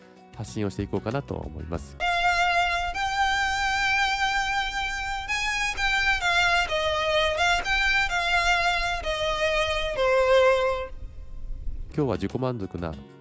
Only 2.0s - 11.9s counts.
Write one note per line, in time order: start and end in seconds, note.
2.00 2.94 F5
2.94 5.27 G5
5.27 5.74 G#5
5.77 6.20 G5
6.20 6.67 F5
6.68 7.37 D#5
7.37 7.61 F5
7.64 8.09 G5
8.09 9.02 F5
9.03 9.95 D#5
9.95 10.89 C5